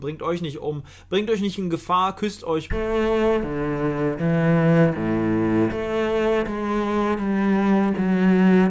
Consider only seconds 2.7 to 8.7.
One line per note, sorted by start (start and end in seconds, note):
2.71 3.43 A3
3.43 4.18 D3
4.19 4.94 E3
4.95 5.70 A2
5.71 6.46 A3
6.46 7.18 G#3
7.18 7.93 G3
7.97 8.70 F#3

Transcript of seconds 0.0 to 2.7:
bringt euch nicht um, bringt euch nicht in Gefahr, küsst euch